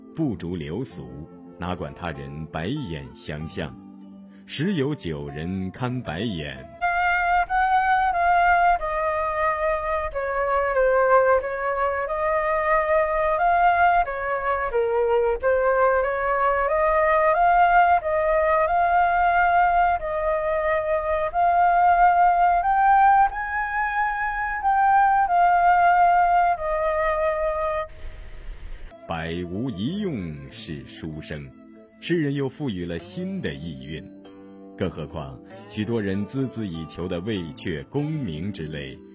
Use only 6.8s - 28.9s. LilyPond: \new Staff \with { instrumentName = "flute" } { \time 4/4 \tempo 4 = 91 f''4 fis''4 f''4 dis''4~ | dis''4 cis''4 c''4 cis''4 | dis''2 f''4 cis''4 | ais'4 c''4 cis''4 dis''4 |
f''4 dis''4 f''2 | dis''2 f''2 | g''4 gis''2 g''4 | f''2 dis''2 | }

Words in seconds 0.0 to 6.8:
不逐流俗。哪管他人白眼相向，十有九人堪白眼，